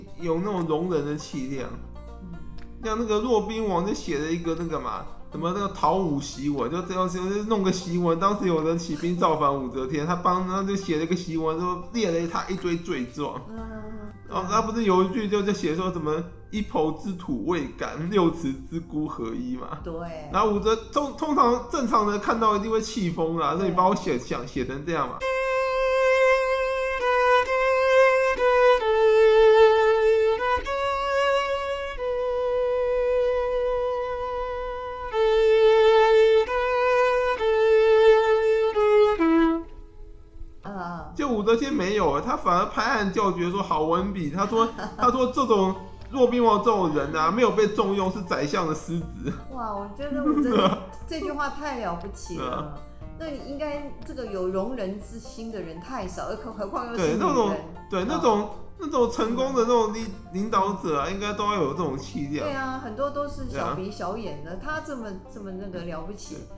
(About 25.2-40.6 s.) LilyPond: \new Staff \with { instrumentName = "violin" } { \time 4/4 \tempo 4 = 133 c''1 | b'4 c''2 b'4 | a'2.~ a'8 b'8 | cis''2. b'4~ |
b'1~ | b'2 a'2~ | a'4 b'2 a'4~ | a'2 gis'4 e'4 | }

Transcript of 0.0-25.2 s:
有那种容人的气量，嗯、像那个骆宾王就写了一个那个嘛，什么那个讨武檄文，就这样就弄个檄文。当时有人起兵造反武则天，他帮他就写了一个檄文，就列了他一堆罪状。嗯哦，他不是有一句就就写说什么一抔之土未干，六尺之孤何依嘛？对。然后武则通通常正常的看到一定会气疯啊，说你把我写想写成这样嘛？